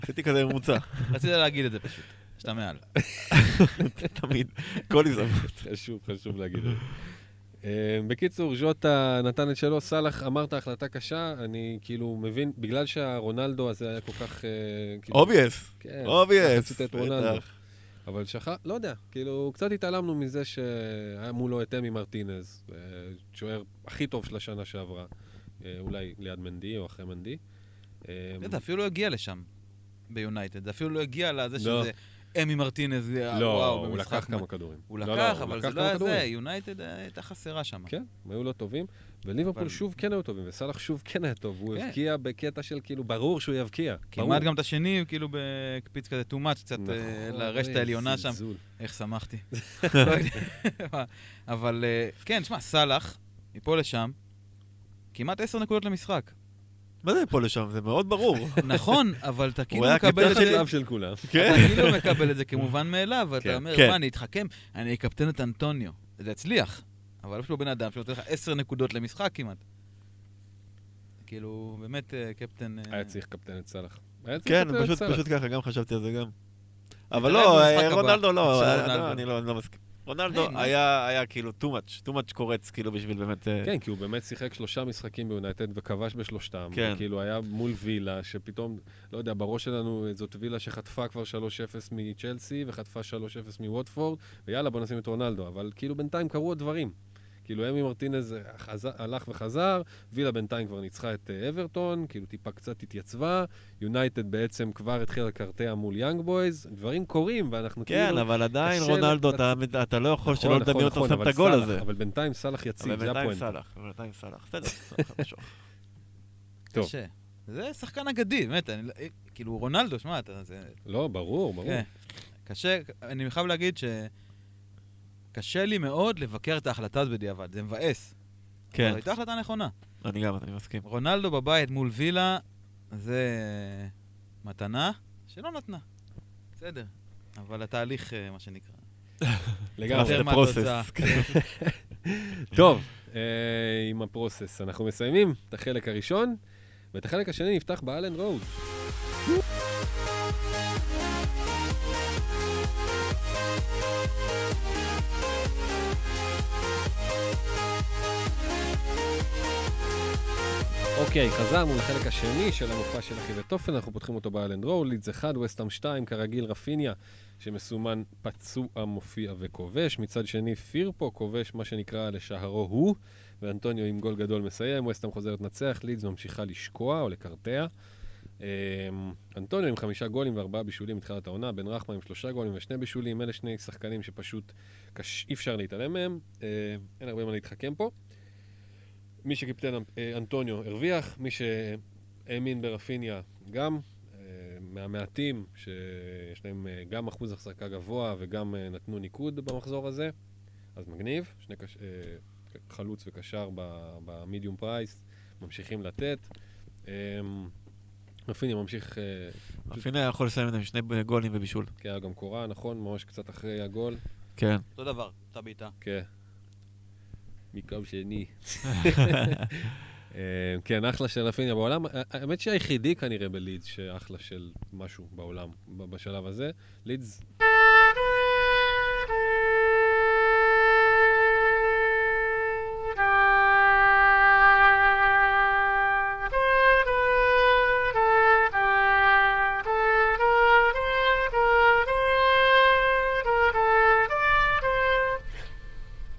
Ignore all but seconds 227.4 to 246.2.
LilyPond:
\new Staff \with { instrumentName = "oboe" } { \time 4/4 \tempo 4 = 108 a'4 b'2 a'4~ | a'1~ | a'2 g'2~ | g'1 |
c''4 b'2 a'4 | g'2 a'4 ais'4 | c''4 ais'4 c''2~ | c''8 ais'8 a'4 d''4 c''4 | }